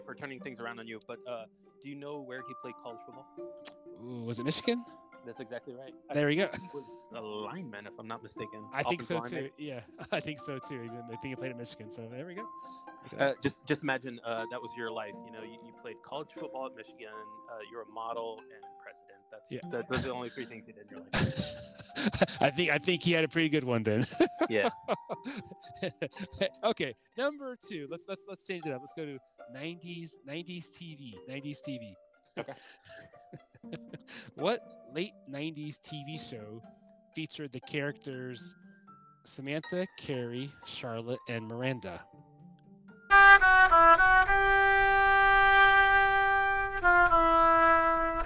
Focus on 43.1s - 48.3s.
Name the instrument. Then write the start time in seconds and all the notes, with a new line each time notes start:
oboe
43.10 G4
43.40 F#4
43.69 E4
43.97 F#4
44.26 G4
46.82 F4
47.09 E4